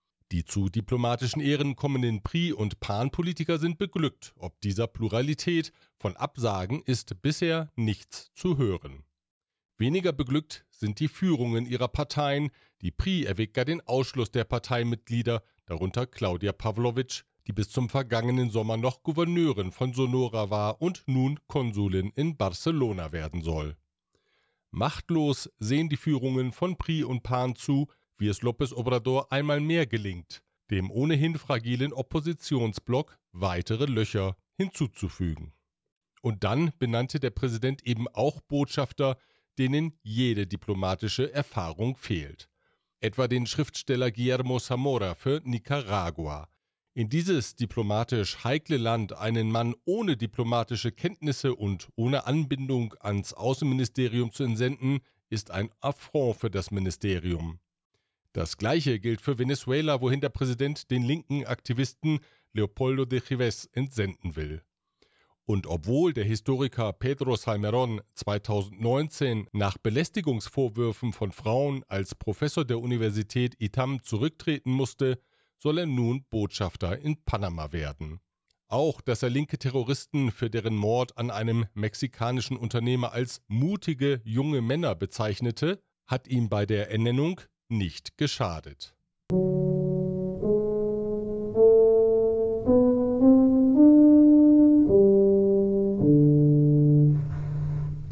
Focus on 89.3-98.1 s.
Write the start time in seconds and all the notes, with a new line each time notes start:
89.30 F#3
90.43 G#3
91.53 A3
92.65 B3
93.19 C4
93.74 D4
94.88 G3
96.00 D3